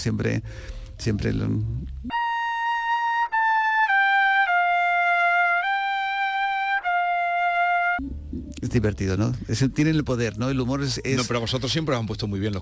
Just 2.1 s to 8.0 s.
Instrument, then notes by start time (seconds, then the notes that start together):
trumpet
2.10 A#5
3.31 A5
3.88 G5
4.47 F5
5.62 G5
6.83 F5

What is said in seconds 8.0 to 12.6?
es divertido, ¿no? Es- tienen el poder, ¿no? El humor es, es- No, pero a vosotros siempre os han puesto muy bien los